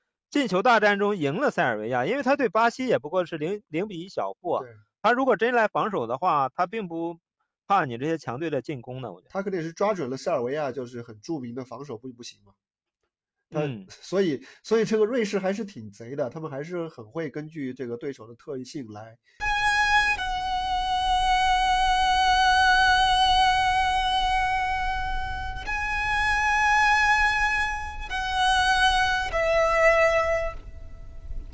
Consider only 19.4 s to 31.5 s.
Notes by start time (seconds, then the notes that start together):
19.40 G#5
20.17 F#5
25.66 G#5
28.09 F#5
29.32 E5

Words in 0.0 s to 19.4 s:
进球大战中赢了塞尔维亚，因为他对巴西也不过是零零比一小负。他如果真来防守的话，他并不怕你这些强队的进攻呢。我觉得他肯定是抓准了塞尔维亚就是很著名的防守不不行嘛。嗯， 所以所以这个瑞士还是挺贼的，他们还是很会根据这个对手的特异性来